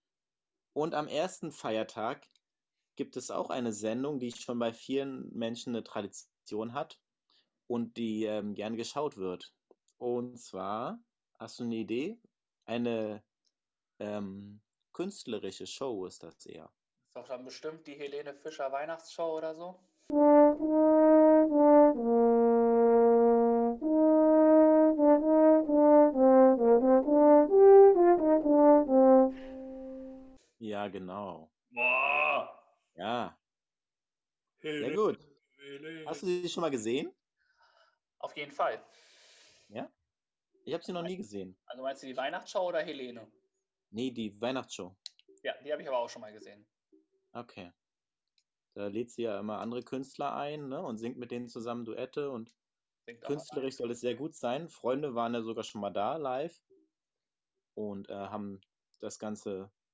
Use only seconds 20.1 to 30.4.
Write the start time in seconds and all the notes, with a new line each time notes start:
20.10 D4
20.59 D#4
21.49 D4
21.94 A#3
23.81 D#4
24.96 D4
25.18 D#4
25.66 D4
26.13 C4
26.57 A#3
26.79 C4
27.05 D4
27.48 G4
27.94 F4
28.18 D#4
28.43 D4
28.86 C4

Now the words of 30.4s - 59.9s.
Ja, genau. Boah! Ja, sehr Helene, gut. Helene. Hast du sie schon mal gesehen? Auf jeden Fall. Ich habe sie noch nie gesehen. Also meinst du die Weihnachtsshow oder Helene? Nee, die Weihnachtsshow. Ja, die habe ich aber auch schon mal gesehen. Okay. Da lädt sie ja immer andere Künstler ein, ne? Und singt mit denen zusammen Duette und Auch künstlerisch soll es sehr gut sein. Freunde waren ja sogar schon mal da live. und und äh, haben das Ganze